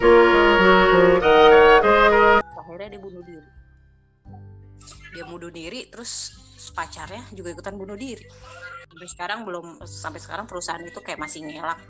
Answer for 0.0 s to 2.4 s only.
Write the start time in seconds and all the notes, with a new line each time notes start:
0.00 A#3 F4 A#4 C#5
0.32 G#3
0.58 F#3 F#4
0.91 F3
1.20 D#3 A#4 D#5 F#5
1.51 C#5
1.80 G#3 G#4 C5 D#5
2.10 A#4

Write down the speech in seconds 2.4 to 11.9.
akhirnya dia bunuh diri. Dia bunuh diri terus pacarnya juga ikutan bunuh diri. Sampai sekarang belum sampai sekarang perusahaan itu kayak masih ngelak.